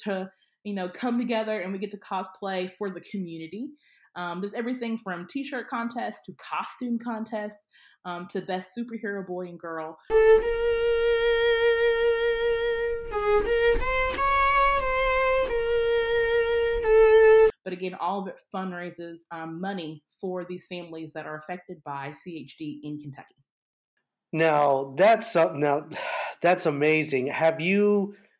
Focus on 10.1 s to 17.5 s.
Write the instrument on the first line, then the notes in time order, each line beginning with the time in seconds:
viola
10.10 A4
10.42 A#4
13.11 G#4
13.46 A#4
13.80 C5
14.17 C#5
14.80 C5
15.48 A#4
16.83 A4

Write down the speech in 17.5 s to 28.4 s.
But again, all of it fundraises um, money for these families that are affected by CHD in Kentucky. Now that's uh, now that's amazing. Have you